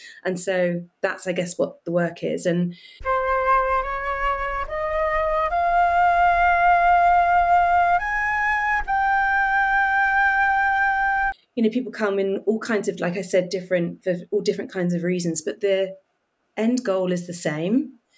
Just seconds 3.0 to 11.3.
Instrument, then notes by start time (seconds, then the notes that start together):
flute
3.04 C5
3.83 C#5
4.67 D#5
5.50 F5
7.98 G#5
8.86 G5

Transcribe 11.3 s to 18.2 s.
you know people come in all kinds of like i said different for all different kinds of reasons but the end goal is the same